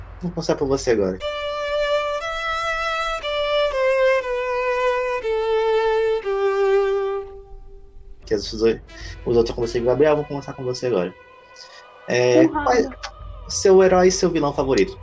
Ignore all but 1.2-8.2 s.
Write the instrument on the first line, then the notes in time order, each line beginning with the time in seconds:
violin
1.20 D5
2.20 E5
3.22 D5
3.71 C5
4.21 B4
5.22 A4
6.23 G4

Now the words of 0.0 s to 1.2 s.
vou começar por você agora.